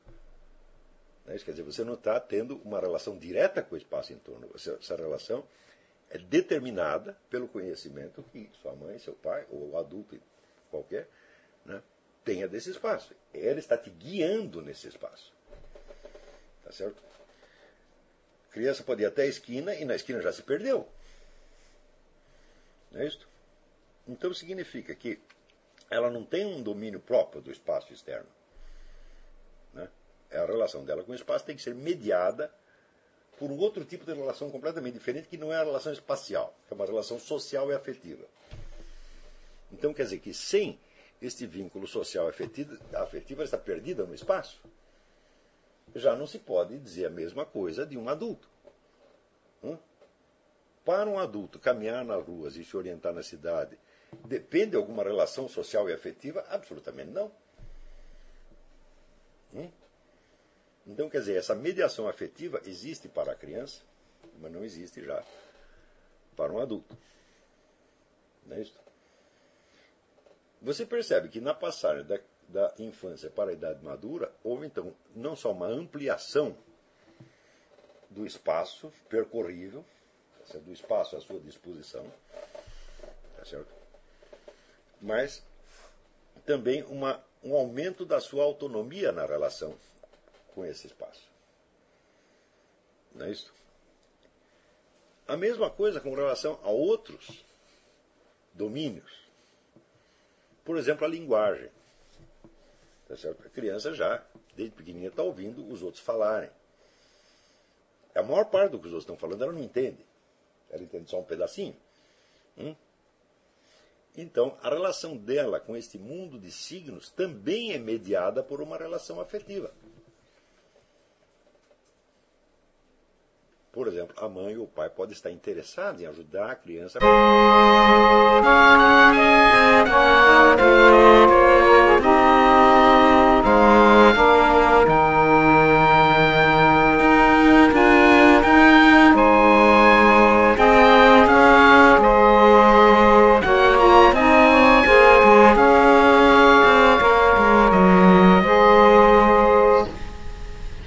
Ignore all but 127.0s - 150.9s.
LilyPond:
<<
  \new Staff \with { instrumentName = "oboe" } { \time 4/4 \tempo 4 = 84 dis''2 f''8 fis''8 gis''4 | fis''4 f''8 dis''8 cis''4 dis''4~ | dis''4 f''2 g''4~ | g''2. gis''4 |
g''4 gis''2 g''4 | f''4 dis''2 fis''8 ais''8 | gis''2 f''2~ | f''4 dis''2. | }
  \new Staff \with { instrumentName = "saxophone" } { \time 4/4 c''2 cis''4 dis''4 | cis''4 c''4. ais'16 gis'16 g'4~ | g'4 c''4 ais'2~ | ais'1~ |
ais'4 c''2 dis''4 | cis''4 c''2 cis''4 | dis''8 cis''8 c''4 cis''2~ | cis''2 c''2 | }
  \new Staff \with { instrumentName = "saxophone" } { \time 4/4 gis'1 | cis'8 dis'8 f'2 dis'4~ | dis'2 d'4 dis'4~ | dis'2. f'4 |
dis'2. gis'4~ | gis'2. fis'8 f'8 | dis'4 gis'2. | ais'2 gis'2 | }
  \new Staff \with { instrumentName = "cello" } { \time 4/4 gis2 cis'4. c'8 | ais4 a4 ais4 c'4~ | c'4 gis4 ais4 dis4~ | dis2 dis'4 d'4 |
dis'4 gis2 c'4 | cis'4 gis2 ais4 | c'4 ais8 gis8 cis'4. c'8 | ais8 gis8 fis4 gis2 | }
>>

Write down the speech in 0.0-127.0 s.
Né? Isso quer dizer, você não está tendo uma relação direta com o espaço em torno. Essa relação é determinada pelo conhecimento que sua mãe, seu pai, ou adulto qualquer, né, tenha desse espaço. Ela está te guiando nesse espaço. Tá certo? A criança pode ir até a esquina e na esquina já se perdeu. Não é isso? Então significa que ela não tem um domínio próprio do espaço externo. Né? É a relação dela com o espaço tem que ser mediada por um outro tipo de relação completamente diferente, que não é a relação espacial, que é uma relação social e afetiva. Então quer dizer que sem este vínculo social afetivo, afetivo ela está perdida no espaço. Já não se pode dizer a mesma coisa de um adulto. Hum? Para um adulto caminhar nas ruas e se orientar na cidade, depende de alguma relação social e afetiva? Absolutamente não. Hum? Então, quer dizer, essa mediação afetiva existe para a criança, mas não existe já para um adulto. Não é isso? Você percebe que na passagem da, da infância para a idade madura, houve então não só uma ampliação do espaço percorrível, do espaço à sua disposição, tá certo? mas também uma, um aumento da sua autonomia na relação com esse espaço. Não é isso? A mesma coisa com relação a outros domínios. Por exemplo, a linguagem. Tá certo? A criança já, desde pequenininha, está ouvindo os outros falarem. A maior parte do que os outros estão falando ela não entende. Ela entende só um pedacinho. Hum? Então, a relação dela com este mundo de signos também é mediada por uma relação afetiva. Por exemplo, a mãe ou o pai pode estar interessado em ajudar a criança a